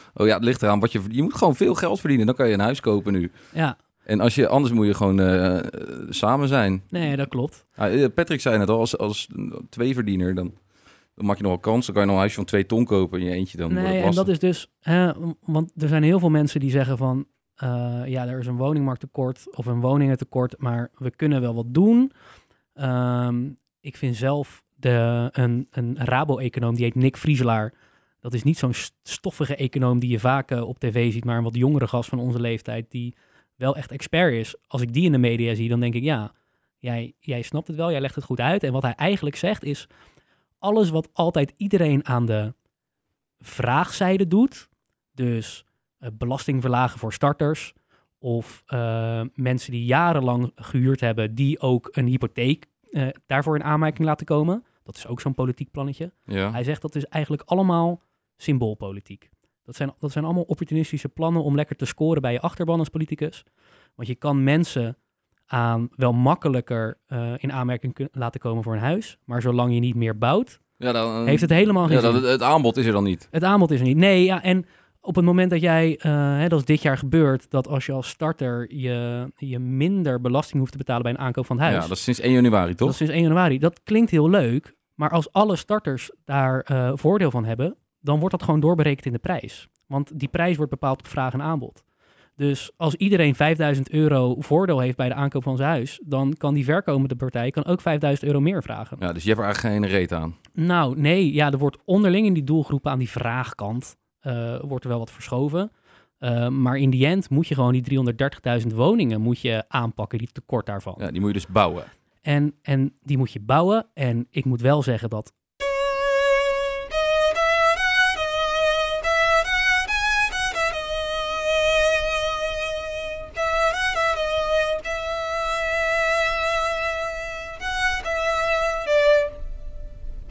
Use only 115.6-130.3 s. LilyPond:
\new Staff \with { instrumentName = "violin" } { \time 4/4 \tempo 4 = 140 cis''2. dis''4 | e''4 fis''4 dis''2 | e''4 fis''4 gis''4 fis''8 e''8 | dis''1~ |
dis''2 e''4 fis''8 e''8 | dis''4. e''2~ e''8~ | e''1 | fis''4 e''2 d''4 | }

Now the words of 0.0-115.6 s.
Oh ja, het ligt eraan. Wat je, je moet gewoon veel geld verdienen. Dan kan je een huis kopen nu. Ja, En als je, anders moet je gewoon samen zijn. nee, dat klopt. Patrick zei het al, als, als tweeverdiener, dan, dan maak je nog wel kans. Dan kan je nog een huisje van twee ton kopen in je eentje. Dan Nee, en dat is dus, hè, want er zijn heel veel mensen die zeggen van, eh, ja, er is een woningmarkttekort of een woningentekort, maar we kunnen wel wat doen. Ehm, ik vind zelf de, een, een Rabo-econoom, die heet Nick Vrieselaar. Dat is niet zo'n st- stoffige econoom die je vaak eh, op tv ziet, maar een wat jongere gast van onze leeftijd, die wel echt expert is. Als ik die in de media zie, dan denk ik, ja, jij, jij snapt het wel, jij legt het goed uit. En wat hij eigenlijk zegt is, alles wat altijd iedereen aan de vraagzijde doet, dus belasting verlagen voor starters, of eh, mensen die jarenlang gehuurd hebben, die ook een hypotheek eh, daarvoor in aanmerking laten komen. Dat is ook zo'n politiek plannetje. Ja. Hij zegt dat is eigenlijk allemaal symboolpolitiek. Dat zijn, dat zijn allemaal opportunistische plannen om lekker te scoren bij je achterban als politicus. Want je kan mensen aan wel makkelijker eh, in aanmerking laten komen voor een huis. Maar zolang je niet meer bouwt, Ja, dan, heeft het helemaal geen ja, zin. dan, het aanbod is er dan niet. Het aanbod is er niet. Nee, ja, en op het moment dat jij, eh, hè, dat is dit jaar gebeurd, dat als je als starter je, je minder belasting hoeft te betalen bij een aankoop van het huis. Ja, dat is sinds 1 januari, Dat toch? is sinds 1 januari. Dat klinkt heel leuk, maar als alle starters daar eh, voordeel van hebben, dan wordt dat gewoon doorberekend in de prijs. Want die prijs wordt bepaald op vraag en aanbod. Dus als iedereen 5000 euro voordeel heeft bij de aankoop van zijn huis, dan kan die verkomende partij kan ook 5000 euro meer vragen. Ja, dus je hebt er eigenlijk geen reet aan. Nou, nee, ja, er wordt onderling in die doelgroepen aan die vraagkant eh, wordt er wel wat verschoven. Eh, maar in die end moet je gewoon die 330.000 woningen moet je aanpakken, die tekort daarvan. Ja, die moet je dus bouwen. En, en die moet je bouwen. En ik moet wel zeggen dat